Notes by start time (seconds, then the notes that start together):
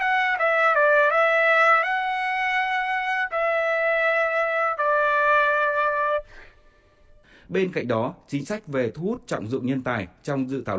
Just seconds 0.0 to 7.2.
0.00 F#5
0.38 E5
0.75 D5
1.10 E5
1.83 F#5
3.31 E5
4.77 D5